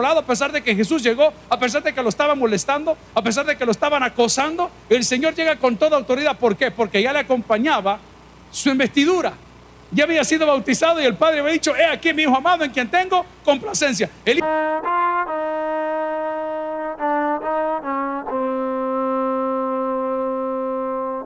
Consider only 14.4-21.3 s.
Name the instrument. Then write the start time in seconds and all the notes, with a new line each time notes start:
trombone
14.40 D#4
14.84 F4
15.26 D#4
16.98 D4
17.41 D#4
17.82 C#4
18.29 C4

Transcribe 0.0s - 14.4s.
lado, a pesar de que Jesús llegó, a pesar de que lo estaban molestando, a pesar de que lo estaban acosando, el Señor llega con toda autoridad. ¿Por qué? Porque ya le acompañaba su investidura. Ya había sido bautizado y el padre había dicho, he aquí mi hijo amado en quien tengo complacencia. Él